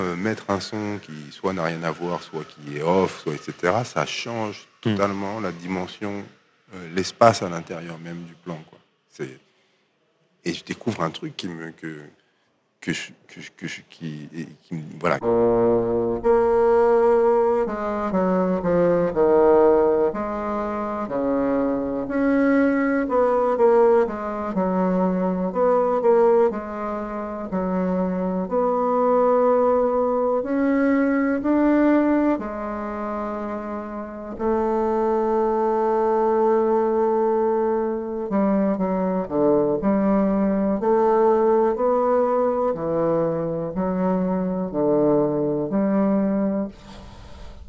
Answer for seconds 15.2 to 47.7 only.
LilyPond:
\new Staff \with { instrumentName = "bassoon" } { \time 4/4 \tempo 4 = 61 ais,4 ais4. gis8 fis8 f8 | dis4 gis4 cis4 cis'4 | b8 ais8 gis8 fis4 b8 ais8 gis8~ | gis8 fis4 b2 cis'8~ |
cis'8 d'4 gis2 a8~ | a2.~ a8 g8 | fis8 d8 g4 a4 b4 | e4 fis4 d4 g4 | }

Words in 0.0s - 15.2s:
euh, mettre un son qui soit n'a rien à voir, soit qui est off, soit etc., ça change mm. totalement la dimension, l'espace à l'intérieur même du plan. Quoi. Et je découvre un truc qui me, que, que, que, qui, voilà,